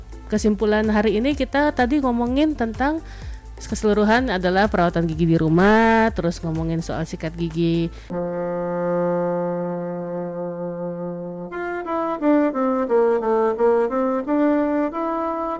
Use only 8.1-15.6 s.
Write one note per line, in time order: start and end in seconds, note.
8.10 11.50 F3
11.50 11.84 F4
11.84 12.18 E4
12.20 12.53 D4
12.53 12.87 C4
12.88 13.20 A#3
13.20 13.54 A3
13.57 13.89 A#3
13.89 14.23 C4
14.26 14.91 D4
14.91 15.59 E4